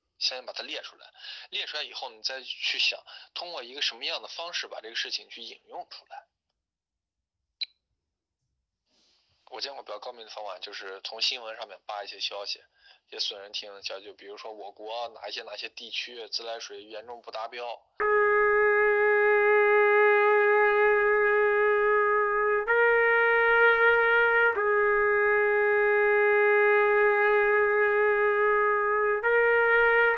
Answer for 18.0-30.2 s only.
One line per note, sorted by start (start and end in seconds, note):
18.00 22.67 G#4
22.67 24.54 A#4
24.56 29.22 G#4
29.22 30.16 A#4